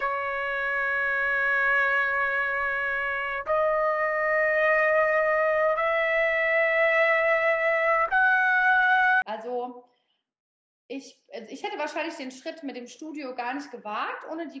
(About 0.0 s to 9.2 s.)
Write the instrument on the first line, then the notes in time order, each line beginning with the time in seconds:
trumpet
0.00 C#5
3.46 D#5
5.76 E5
8.10 F#5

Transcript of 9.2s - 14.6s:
Also ich, also ich hätte wahrscheinlich den Schritt mit dem Studio gar nicht gewagt ohne die